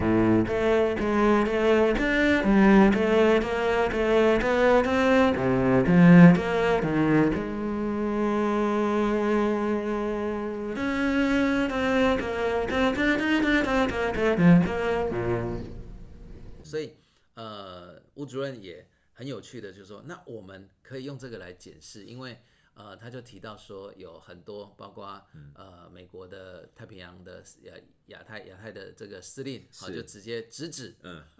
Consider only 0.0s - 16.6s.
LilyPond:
\new Staff \with { instrumentName = "cello" } { \time 4/4 \tempo 4 = 123 a,4 a4 gis4 a4 | d'4 g4 a4 ais4 | a4 b4 c'4 c4 | f4 ais4 dis4 gis4~ |
gis1~ | gis2 cis'2 | c'4 ais4 c'8 d'8 dis'8 d'8 | c'8 ais8 a8 f8 ais4 ais,4 | }